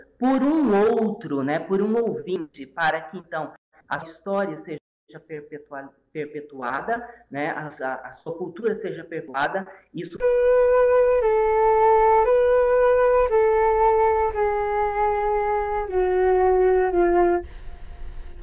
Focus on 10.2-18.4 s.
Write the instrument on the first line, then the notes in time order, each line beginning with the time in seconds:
flute
10.20 B4
11.21 A4
12.25 B4
13.29 A4
14.33 G#4
15.88 F#4
16.91 F4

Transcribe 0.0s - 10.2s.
por um outro, né, por um ouvinte, para que então a história seja perpetuada, né, a, a, a, sua cultura seja perpetuada, isso